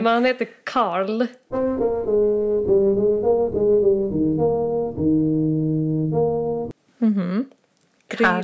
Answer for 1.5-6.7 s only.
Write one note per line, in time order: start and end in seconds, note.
1.52 1.79 C4
1.79 2.05 A#3
2.05 2.63 G#3
2.67 2.96 G3
2.96 3.22 G#3
3.22 3.51 A#3
3.54 3.81 G#3
3.81 4.10 G3
4.11 4.38 D#3
4.38 4.95 A#3
4.96 6.12 D#3
6.12 6.69 A#3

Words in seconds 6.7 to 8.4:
Mhm. Karl.